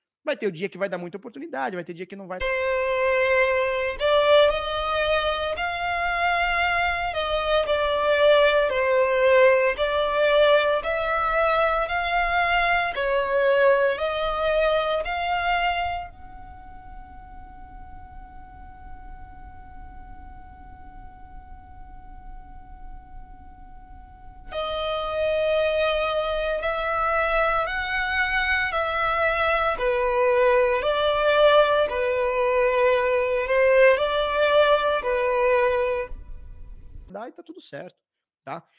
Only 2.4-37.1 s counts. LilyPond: \new Staff \with { instrumentName = "violin" } { \time 4/4 \tempo 4 = 57 c''4. d''8 dis''4 f''4~ | f''8 dis''8 d''4 c''4 d''4 | e''4 f''4 cis''4 dis''4 | f''4 fis''2.~ |
fis''1~ | fis''4 dis''2 e''4 | fis''4 e''4 b'4 d''4 | b'4. c''8 d''4 b'4 | }